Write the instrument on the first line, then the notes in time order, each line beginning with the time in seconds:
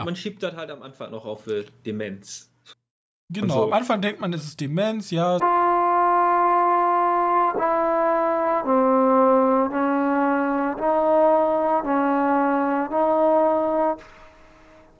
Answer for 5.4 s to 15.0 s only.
trombone
5.40 F4
7.57 E4
8.64 C4
9.70 C#4
10.77 D#4
11.83 C#4
12.90 D#4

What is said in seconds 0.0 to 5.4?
man schiebt das halt am Anfang noch auf äh, Demenz. Genau, Also- am Anfang denkt man, es ist Demenz, ja,